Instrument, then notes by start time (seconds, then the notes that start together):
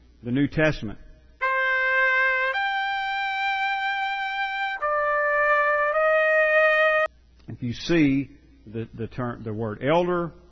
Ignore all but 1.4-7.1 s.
trumpet
1.41 C5
2.53 G5
4.81 D5
5.93 D#5